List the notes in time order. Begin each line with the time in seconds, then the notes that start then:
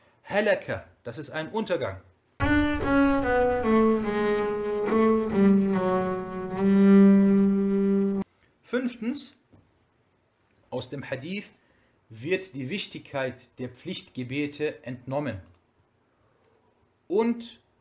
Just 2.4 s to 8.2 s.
2.40 D4
2.83 C#4
3.23 B3
3.63 A3
4.04 G#3
4.89 A3
5.32 G3
5.73 F#3
6.56 G3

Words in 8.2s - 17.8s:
Fünftens, aus dem Hadith wird die Wichtigkeit der Pflichtgebete entnommen und